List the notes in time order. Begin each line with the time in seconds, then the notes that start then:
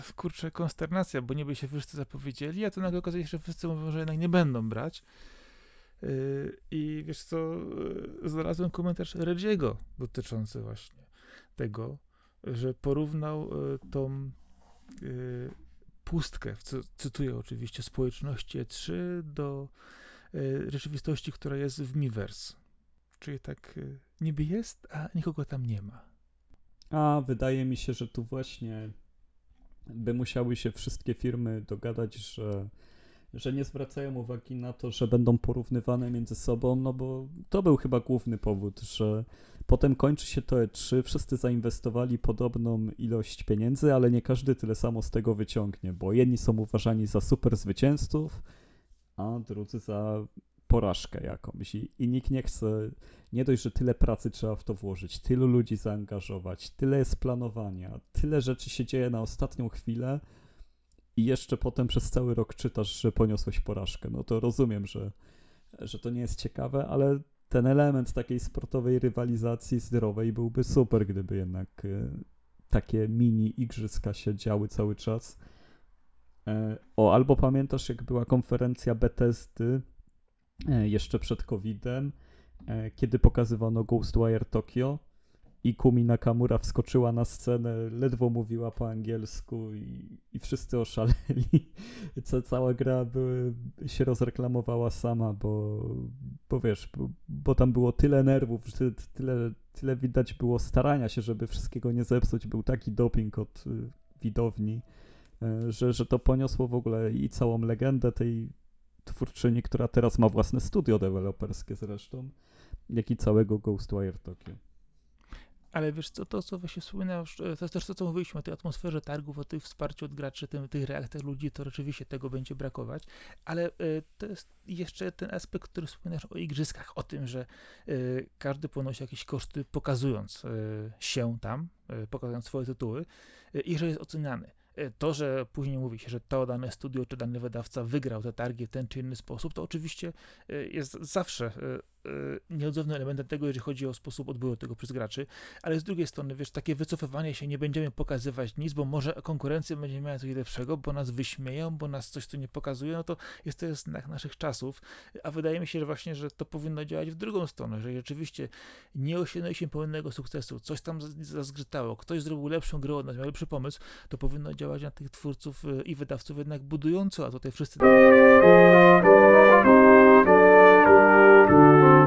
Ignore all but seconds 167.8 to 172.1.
167.80 C4 G4 C5 D#5
168.11 D5
168.40 F3 G#4 D#5
168.72 F4
169.01 G3 D4 B4 D5
169.31 D#4
169.50 F4
169.63 C4 D#4 G4 C5
170.24 F#3 D4 A4 D5
170.85 G3 G4 A#4
171.47 D3 F#4 A4
171.78 C4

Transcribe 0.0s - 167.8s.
kurczę, konsternacja, bo niby się wszyscy zapowiedzieli, a to nagle okazuje się, że wszyscy mówią, że jednak nie będą brać. I wiesz co, znalazłem komentarz Redziego dotyczący właśnie tego, że porównał tą pustkę, cytuję oczywiście, społeczności E3 do rzeczywistości, która jest w Miiverse. Czyli tak niby jest, a nikogo tam nie ma. A wydaje mi się, że tu właśnie by musiały się wszystkie firmy dogadać, że, że nie zwracają uwagi na to, że będą porównywane między sobą, no bo to był chyba główny powód, że potem kończy się to E3, wszyscy zainwestowali podobną ilość pieniędzy, ale nie każdy tyle samo z tego wyciągnie, bo jedni są uważani za super zwycięzców, a drudzy za porażkę jakąś i, i nikt nie chce, nie dość, że tyle pracy trzeba w to włożyć, tylu ludzi zaangażować, tyle jest planowania, tyle rzeczy się dzieje na ostatnią chwilę i jeszcze potem przez cały rok czytasz, że poniosłeś porażkę. No to rozumiem, że, że to nie jest ciekawe, ale ten element takiej sportowej rywalizacji zdrowej byłby super, gdyby jednak y, takie mini igrzyska się działy cały czas. E, o, albo pamiętasz, jak była konferencja Bethesdy E, jeszcze przed COVID-em, e, kiedy pokazywano Ghostwire Tokyo i Kumi Nakamura wskoczyła na scenę, ledwo mówiła po angielsku i, i wszyscy oszaleli. Co, cała gra by, się rozreklamowała sama, bo, bo wiesz, bo, bo tam było tyle nerwów, tyle, tyle widać było starania się, żeby wszystkiego nie zepsuć. Był taki doping od y, widowni, e, że, że to poniosło w ogóle i całą legendę tej twórczyni, która teraz ma własne studio deweloperskie zresztą, jak i całego Ghostwire Tokyo. Ale wiesz co, to co właśnie wspominasz, to jest też to, co mówiliśmy o tej atmosferze targów, o tym wsparciu od graczy, tym, tych reakcjach ludzi, to rzeczywiście tego będzie brakować, ale y, to jest jeszcze ten aspekt, który wspominasz o igrzyskach, o tym, że y, każdy ponosi jakieś koszty pokazując się tam, pokazując swoje tytuły i że jest oceniany. E, to, że później mówi się, że to dane studio czy dany wydawca wygrał te targi w ten czy inny sposób, to oczywiście e, jest zawsze nieodzownym elementem tego, jeżeli chodzi o sposób odbioru tego przez graczy, ale z drugiej strony, wiesz, takie wycofywanie się, nie będziemy pokazywać nic, bo może konkurencja będzie miała coś lepszego, bo nas wyśmieją, bo nas coś tu nie pokazuje, no to jest to znak naszych czasów, a wydaje mi się, że właśnie, że to powinno działać w drugą stronę, że rzeczywiście nie osiągnęliśmy pełnego sukcesu, coś tam zazgrzytało, ktoś zrobił lepszą grę od nas, miał lepszy pomysł, to powinno działać na tych twórców y, i wydawców jednak budująco, a tutaj wszyscy